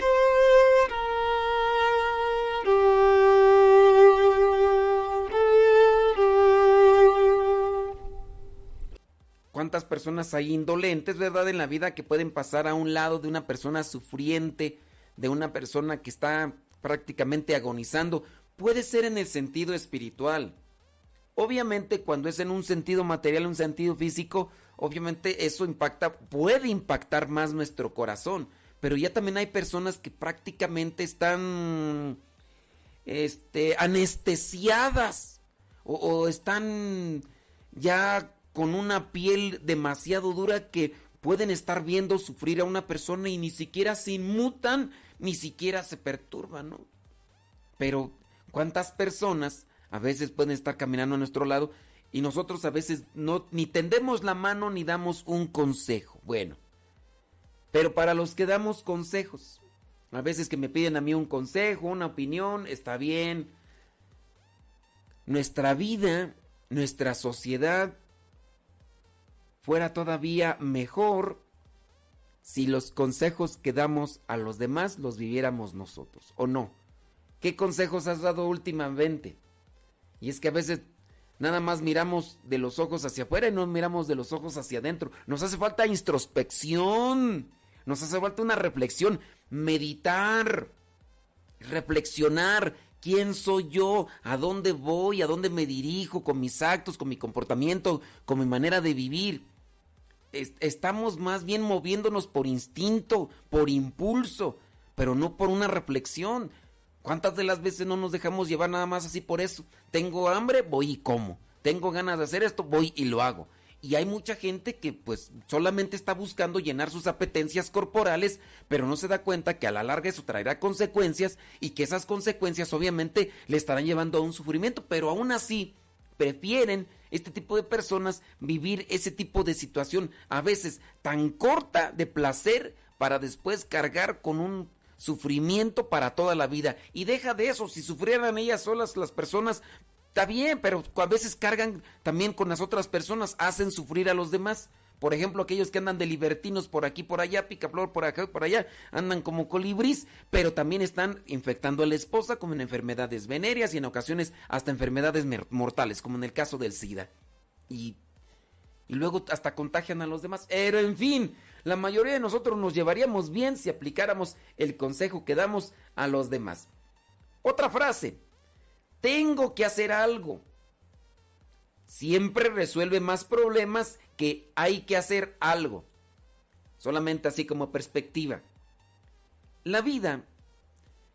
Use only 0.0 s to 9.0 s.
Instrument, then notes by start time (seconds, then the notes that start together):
violin
0.00 C5
0.89 A#4
2.64 G4
5.31 A4
6.15 G4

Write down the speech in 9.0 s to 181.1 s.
¿Cuántas personas hay indolentes, verdad, en la vida que pueden pasar a un lado de una persona sufriente, de una persona que está prácticamente agonizando? Puede ser en el sentido espiritual. Obviamente cuando es en un sentido material, un sentido físico, obviamente eso impacta, puede impactar más nuestro corazón pero ya también hay personas que prácticamente están este, anestesiadas o, están ya con una piel demasiado dura que pueden estar viendo sufrir a una persona y ni siquiera se inmutan, ni siquiera se perturban, ¿no? Pero ¿cuántas personas a veces pueden estar caminando a nuestro lado y nosotros a veces no ni tendemos la mano ni damos un consejo? Bueno, pero para los que damos consejos, a veces que me piden a mí un consejo, una opinión, está bien. Nuestra vida, nuestra sociedad fuera todavía mejor si los consejos que damos a los demás los viviéramos nosotros, ¿o no? ¿Qué consejos has dado últimamente? Y es que a veces nada más miramos de los ojos hacia afuera y no miramos de los ojos hacia adentro. Nos hace falta introspección. Nos hace falta una reflexión, meditar, reflexionar. ¿Quién soy yo? ¿A dónde voy? ¿A dónde me dirijo con mis actos, con mi comportamiento, con mi manera de vivir? Estamos más bien moviéndonos por instinto, por impulso, pero no por una reflexión. ¿Cuántas de las veces no nos dejamos llevar nada más así por eso? Tengo hambre, voy y como. Tengo ganas de hacer esto, voy y lo hago. Y hay mucha gente que pues solamente está buscando llenar sus apetencias corporales, pero no se da cuenta que a la larga eso traerá consecuencias y que esas consecuencias obviamente le estarán llevando a un sufrimiento, pero aún así prefieren este tipo de personas vivir ese tipo de situación a veces tan corta de placer para después cargar con un sufrimiento para toda la vida. Y deja de eso, si sufrieran ellas solas las personas, Está bien, pero a veces cargan también con las otras personas, hacen sufrir a los demás. Por ejemplo, aquellos que andan de libertinos por aquí, por allá, picaflor por acá, por allá, andan como colibrís, pero también están infectando a la esposa como en enfermedades venéreas y en ocasiones hasta enfermedades mortales, como en el caso del SIDA. Y, y luego hasta contagian a los demás. Pero en fin, la mayoría de nosotros nos llevaríamos bien si aplicáramos el consejo que damos a los demás. Otra frase, tengo que hacer algo. Siempre resuelve más problemas que hay que hacer algo. solamente así como perspectiva. La vida